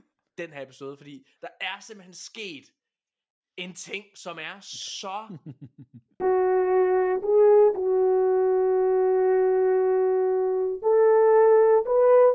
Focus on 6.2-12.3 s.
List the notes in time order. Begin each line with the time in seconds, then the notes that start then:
6.20 F#4
7.22 G#4
7.74 F#4
10.82 A4
11.85 B4